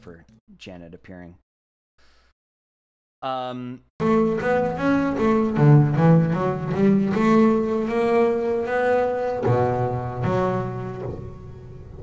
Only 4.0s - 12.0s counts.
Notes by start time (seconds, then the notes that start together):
4.00 A3
4.41 B3
4.77 C#4
5.18 A3
5.56 D3
5.96 E3
6.33 F#3
6.74 G3
7.14 A3
7.88 A#3
8.66 B3
9.46 B2
10.24 F#3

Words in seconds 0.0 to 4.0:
for Janet appearing. Um,